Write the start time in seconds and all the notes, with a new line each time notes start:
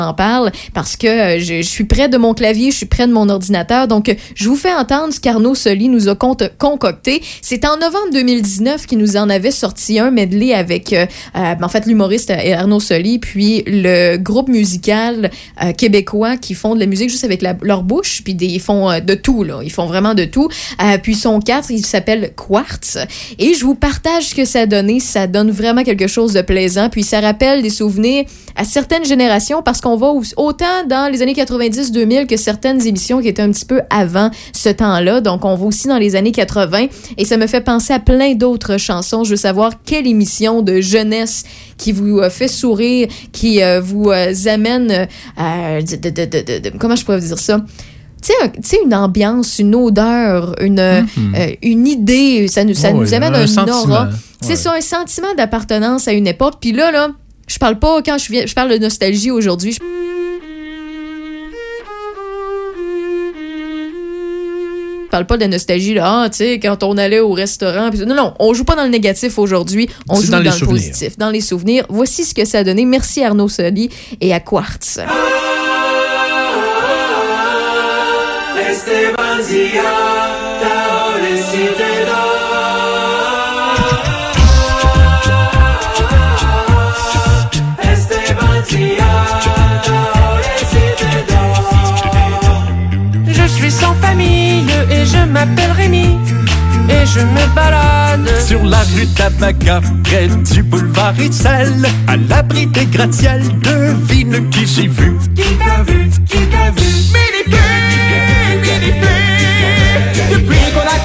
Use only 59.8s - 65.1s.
59.80 F4
60.41 D#4
61.52 A#4
61.86 G#4
62.14 G4
62.74 F4
63.33 D#4
63.90 F4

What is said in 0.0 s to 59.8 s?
en parle, parce que euh, je, je suis près de mon clavier, je suis près de mon ordinateur, donc euh, je vous fais entendre ce qu'Arnaud Soli nous a con- concocté. C'est en novembre 2019 qu'il nous en avait sorti un medley avec, euh, euh, en fait, l'humoriste euh, Arnaud Soli, puis le groupe musical euh, québécois qui font de la musique juste avec leur bouche, puis ils font euh, de tout. Ils font vraiment de tout. Euh, puis ils sont quatre, ils s'appellent Quartz. Et je vous partage ce que ça a donné. Ça donne vraiment quelque chose de plaisant. Puis ça rappelle des souvenirs à certaines générations parce qu'on va au- autant dans les années 90-2000 que certaines émissions qui étaient un petit peu avant ce temps-là. Donc on va aussi dans les années 80 et ça me fait penser à plein d'autres chansons. Je veux savoir quelle émission de jeunesse qui vous euh, fait sourire, qui euh, vous euh, amène à- de- de- de- de- de- comment je pourrais vous dire ça? Tu sais, un- une ambiance, une odeur, une, euh, une idée, ça nous, ça nous amène un, sentiment. aura. C'est Ouais. ça, un sentiment d'appartenance à une époque. Puis là, là, je parle pas, quand je, viens, je parle de nostalgie aujourd'hui, je